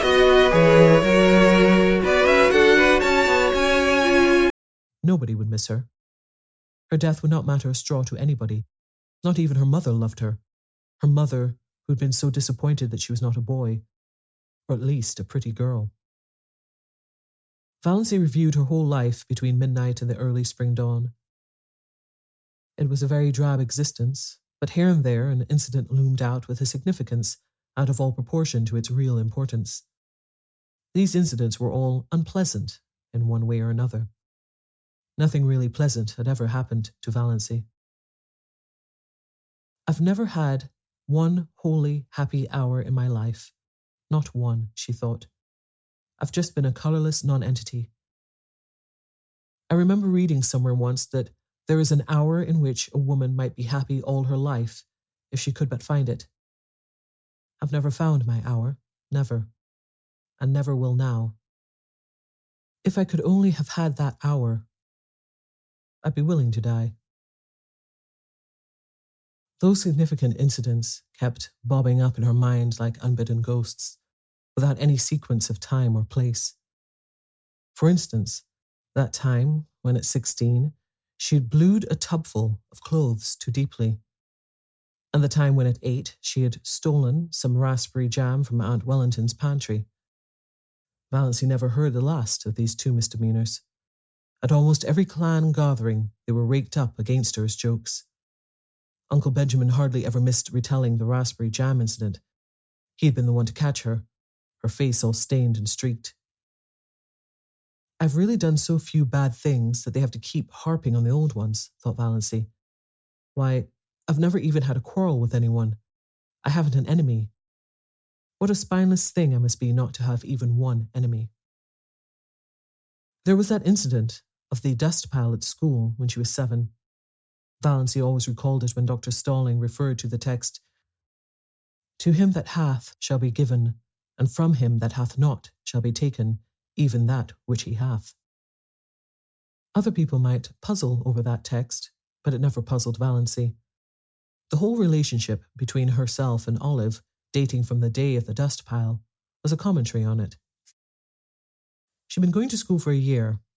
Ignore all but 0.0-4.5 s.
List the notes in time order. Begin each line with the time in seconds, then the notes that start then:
0.00 B3 F#4 D#5
0.28 B4
0.50 E3 G#4 C#5
1.01 F#3 F#4 A#4
2.03 B3 B4 D5
2.25 C#4 E5
2.50 D4 A4 F#5
2.77 B4
3.00 C#4 C#5 A5
3.27 B3
3.53 C#4 G#5
4.03 F4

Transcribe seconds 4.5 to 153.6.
Nobody would miss her. Her death would not matter a straw to anybody. Not even her mother loved her. Her mother, who had been so disappointed that she was not a boy, or at least a pretty girl. Valancy reviewed her whole life between midnight and the early spring dawn. It was a very drab existence, but here and there an incident loomed out with a significance out of all proportion to its real importance. These incidents were all unpleasant in one way or another. Nothing really pleasant had ever happened to Valancy. I've never had one holy, happy hour in my life. Not one, she thought. I've just been a colourless nonentity. I remember reading somewhere once that there is an hour in which a woman might be happy all her life if she could but find it. I've never found my hour, never, and never will now. If I could only have had that hour, I'd be willing to die. Those significant incidents kept bobbing up in her mind like unbidden ghosts, without any sequence of time or place. For instance, that time when at 16 she had blued a tubful of clothes too deeply, and the time when at 8 she had stolen some raspberry jam from Aunt Wellington's pantry. Valancy never heard the last of these two misdemeanors. At almost every clan gathering, they were raked up against her as jokes. Uncle Benjamin hardly ever missed retelling the raspberry jam incident. He had been the one to catch her, her face all stained and streaked. I've really done so few bad things that they have to keep harping on the old ones, thought Valancy. Why, I've never even had a quarrel with anyone. I haven't an enemy. What a spineless thing I must be not to have even one enemy. There was that incident of the dust pile at school when she was seven. Valancy always recalled it when Dr. Stalling referred to the text To him that hath shall be given, and from him that hath not shall be taken, even that which he hath. Other people might puzzle over that text, but it never puzzled Valancy. The whole relationship between herself and Olive, dating from the day of the dust pile, was a commentary on it. She'd been going to school for a year,